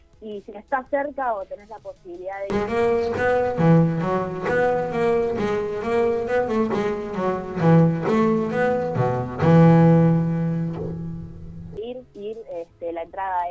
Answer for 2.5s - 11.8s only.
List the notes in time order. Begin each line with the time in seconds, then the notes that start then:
2.50 G#3
2.67 A#3
3.17 B3
3.58 E3
4.01 F#3
4.48 B3
4.92 A#3
5.38 G#3
5.82 A#3
6.27 B3
6.48 A3
6.73 G#3
7.14 F#3
7.60 E3
8.07 A3
8.51 B3
8.95 B2
9.41 E3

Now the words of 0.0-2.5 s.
Y si estás cerca o tenés la posibilidad de